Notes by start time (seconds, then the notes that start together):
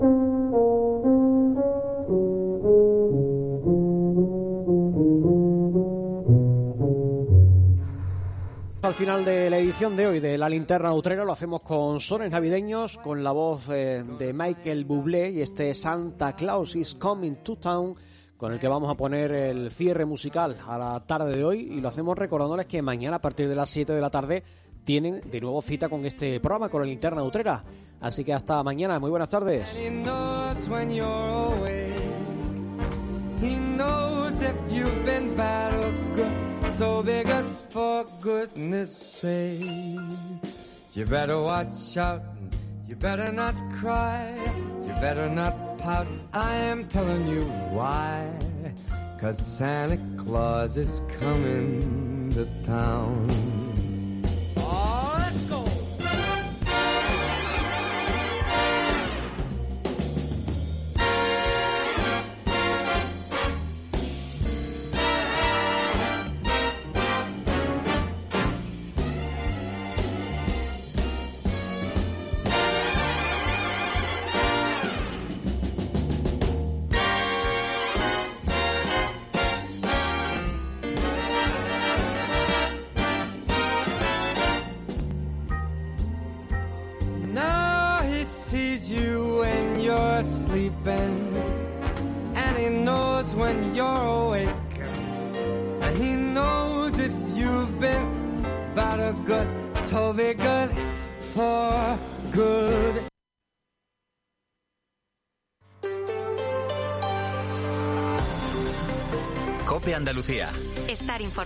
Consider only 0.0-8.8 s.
0.00 C4
0.52 A#3
1.02 C4
1.55 C#4
2.08 F#3
2.62 G#3
3.10 C#3
3.65 F3
4.15 F#3
4.66 F3
4.95 D#3
5.23 F3
5.72 F#3
6.27 B2
6.79 C#3
7.28 F#2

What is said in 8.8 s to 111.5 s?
al final de la edición de hoy de La Linterna Utrera. Lo hacemos con sones navideños, con la voz eh, de Michael Bublé y este Santa Claus is Coming to Town, con el que vamos a poner el cierre musical a la tarde de hoy. Y lo hacemos recordándoles que mañana, a partir de las 7 de la tarde, tienen de nuevo cita con este programa, con La Linterna Utrera. Así que hasta mañana. Muy buenas tardes. If you've been bad or good. So be good for goodness sake. You better watch out. You better not cry. You better not pout. I am telling you why. Cause Santa Claus is coming to town. Estar